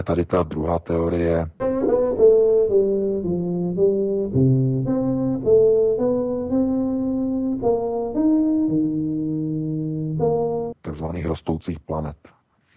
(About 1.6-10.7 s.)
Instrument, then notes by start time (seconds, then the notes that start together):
tuba
1.60 C4
1.87 B3
2.17 A3
2.69 G3
3.23 F3
3.76 G3
4.33 C3
4.85 C4
5.44 A3
5.98 B3
6.49 C4
7.62 A#3
8.14 D#4
8.68 D#3
10.19 A#3